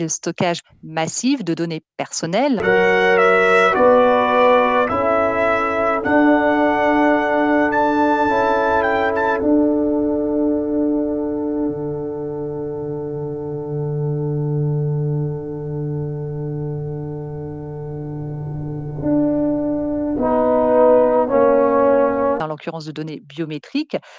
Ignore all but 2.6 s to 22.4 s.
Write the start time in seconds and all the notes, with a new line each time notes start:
2.60 F#3 A#4 C#5 F#5
3.17 E5
3.72 B3 F#4 B4 D5
4.88 C#4 E4 A4 E5
6.02 D4 F#5
7.71 A5
8.27 C#4 E4
8.82 G5
9.14 A5
9.38 D4 F#5
11.68 D3
19.02 D4
20.17 B3 D#4 B4
21.27 A#3 C#4 C#5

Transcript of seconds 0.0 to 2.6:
le stockage massif de données personnelles,